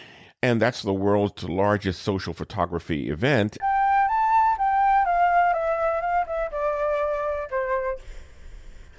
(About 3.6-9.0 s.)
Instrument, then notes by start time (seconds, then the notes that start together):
flute
3.60 G5
4.08 A5
4.58 G5
5.05 F5
5.53 E5
6.01 F5
6.26 E5
6.51 D5
7.50 C5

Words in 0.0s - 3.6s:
and that's the world's largest social photography event.